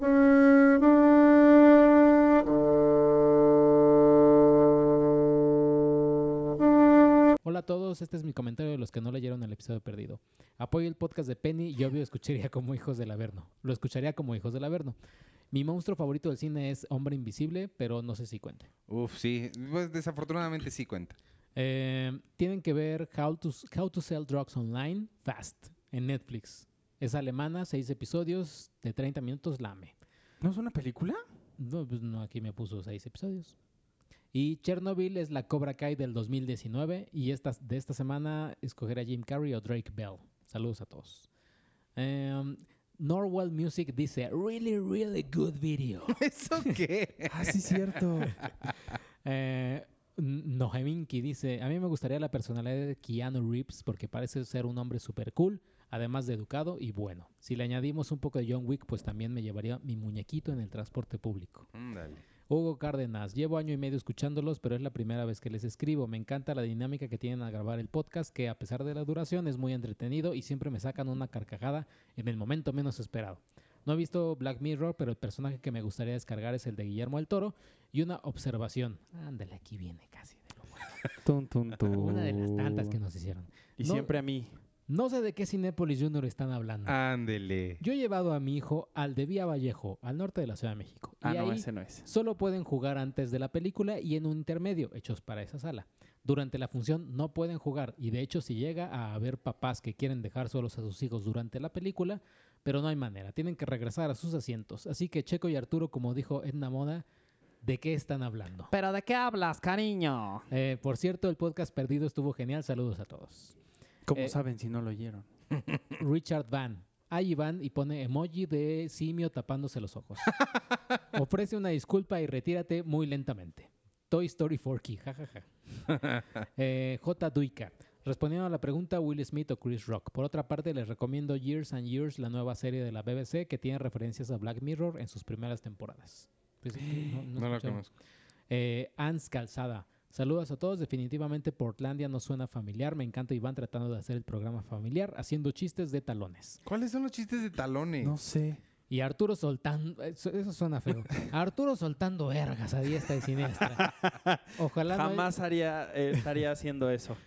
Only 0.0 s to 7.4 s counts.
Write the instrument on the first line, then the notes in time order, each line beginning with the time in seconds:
bassoon
0.00 C#4
0.80 D4
2.45 D3
6.58 D4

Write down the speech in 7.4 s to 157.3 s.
Hola a todos. Este es mi comentario de los que no leyeron el episodio perdido. Apoyo el podcast de Penny y obvio escucharía como hijos del Averno. Lo escucharía como hijos del Averno. Mi monstruo favorito del cine es Hombre Invisible, pero no sé si cuente. Uf, sí. Pues desafortunadamente sí cuenta. Eh, tienen que ver How to, How to Sell Drugs Online Fast en Netflix. Es alemana, seis episodios de 30 minutos, lame. ¿No es una película? No, pues no, aquí me puso seis episodios. Y Chernobyl es la Cobra Kai del 2019 y esta, de esta semana escogeré a Jim Carrey o Drake Bell. Saludos a todos. Em, Norwell Music dice, really, really good video. ¿Eso qué? Ah, sí, cierto. Eh, Noheminki dice, a mí me gustaría la personalidad de Keanu Reeves porque parece ser un hombre súper cool, además de educado y bueno. Si le añadimos un poco de John Wick, pues también me llevaría mi muñequito en el transporte público. Ándale. Hugo Cárdenas, llevo año y medio escuchándolos, pero es la primera vez que les escribo. Me encanta la dinámica que tienen al grabar el podcast, que a pesar de la duración es muy entretenido y siempre me sacan una carcajada en el momento menos esperado. No he visto Black Mirror, pero el personaje que me gustaría descargar es el de Guillermo del Toro. Y una observación. Ándale, aquí viene casi de lo bueno. Una de las tantas que nos hicieron. Y No- siempre a mí. No sé de qué Cinépolis Junior están hablando. Ándele. Yo he llevado a mi hijo al de Vía Vallejo, al norte de la Ciudad de México. Ah, y no, ahí ese no es. Solo pueden jugar antes de la película y en un intermedio, hechos para esa sala. Durante la función no pueden jugar y de hecho si llega a haber papás que quieren dejar solos a sus hijos durante la película, pero no hay manera, tienen que regresar a sus asientos. Así que Checo y Arturo, como dijo Edna Moda, ¿de qué están hablando? ¿Pero de qué hablas, cariño? Eh, por cierto, el podcast perdido estuvo genial, saludos a todos. ¿Cómo Eh, saben si no lo oyeron? Richard Van. Ahí Van y pone emoji de simio tapándose los ojos. Ofrece una disculpa y retírate muy lentamente. Toy Story 4Key, jajaja. Eh, J. Duica. Respondiendo a la pregunta, Will Smith o Chris Rock. Por otra parte, les recomiendo Years and Years, la nueva serie de la BBC que tiene referencias a Black Mirror en sus primeras temporadas. Pues, no, no escucharon. conozco. Eh, Ans Calzada. Saludos a todos. Definitivamente Portlandia no suena familiar. Me encanta Iván tratando de hacer el programa familiar, haciendo chistes de talones. ¿Cuáles son los chistes de talones? No sé. Y Arturo soltando... Eso, eso suena feo. Arturo soltando vergas a diestra y siniestra. Ojalá no, Jamás haría, eh, estaría haciendo eso.